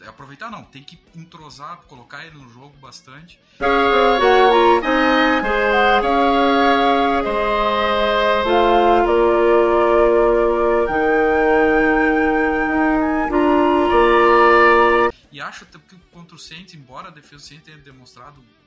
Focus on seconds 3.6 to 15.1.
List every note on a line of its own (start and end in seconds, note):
3.60 3.90 C#4
3.60 4.17 G#4
3.60 4.81 C#5
3.60 4.21 F5
3.91 4.20 C4
4.17 4.80 A#3
4.17 4.48 F#4
4.17 4.50 F#5
4.50 4.80 F4
4.50 4.81 A#5
4.81 5.42 C4
4.81 5.42 D#4
4.81 5.42 D#5
4.81 5.71 G#5
5.42 6.01 G#3
5.42 8.45 G#4
5.42 6.02 C5
5.71 6.01 F#5
6.01 7.23 C#4
6.01 7.23 C#5
6.01 7.22 F5
7.22 8.43 G#3
7.22 9.03 C5
7.22 8.43 D#5
8.43 9.04 A3
8.43 10.87 F4
8.43 9.06 F5
9.03 10.88 A#3
9.03 13.88 A#4
9.03 10.86 D5
10.86 12.67 D#3
10.86 13.29 D#4
10.86 12.98 G5
12.67 13.28 D#4
13.00 13.30 G#5
13.29 13.90 D4
13.29 15.10 F4
13.29 15.10 A#5
13.88 15.10 A#3
13.88 15.10 D5